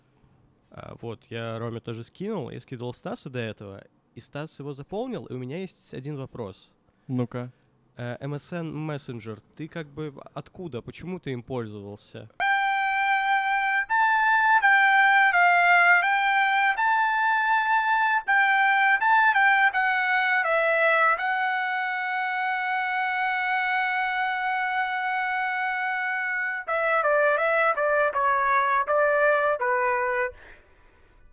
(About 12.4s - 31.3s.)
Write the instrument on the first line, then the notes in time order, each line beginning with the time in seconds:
trumpet
12.40 G5
13.88 A5
14.61 G5
15.33 F5
16.02 G5
16.76 A5
18.26 G5
19.00 A5
19.34 G5
19.73 F#5
20.44 E5
21.18 F#5
26.67 E5
27.03 D5
27.37 E5
27.76 D5
28.13 C#5
28.87 D5
29.60 B4